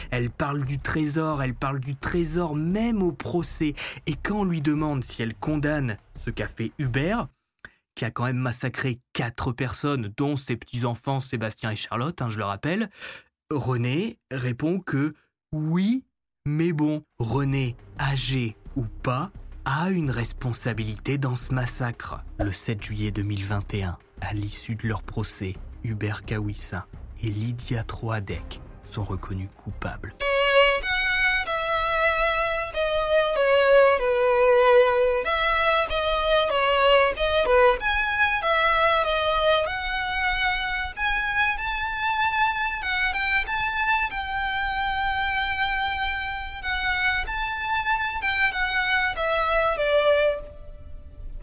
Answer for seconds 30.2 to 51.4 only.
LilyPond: \new Staff \with { instrumentName = "violin" } { \time 4/4 \tempo 4 = 95 cis''4 fis''4 e''2 | dis''4 cis''4 b'2 | e''4 dis''4 cis''4 dis''8 b'8 | gis''4 e''4 dis''4 fis''4~ |
fis''4 gis''4 a''2 | fis''8 g''8 a''4 g''2~ | g''2 fis''4 a''4~ | a''8 g''8 fis''4 e''4 d''4 | }